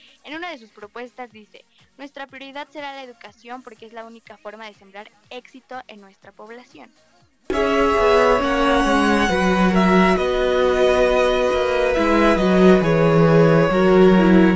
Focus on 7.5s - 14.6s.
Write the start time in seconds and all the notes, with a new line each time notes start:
7.50 C#4 G#4 C#5 E5
7.99 B3
8.38 A#3 C#4 F#5
8.84 G#3
9.28 F#3 F#4 B4
9.71 A#4 E5
10.16 B3 B4 D#5
11.52 A#3
11.93 G#3 E4 E5
12.36 F#3 F#4 D#5
12.81 E3 G#4 C#5
13.69 F#3 F#4 A#4
14.17 E4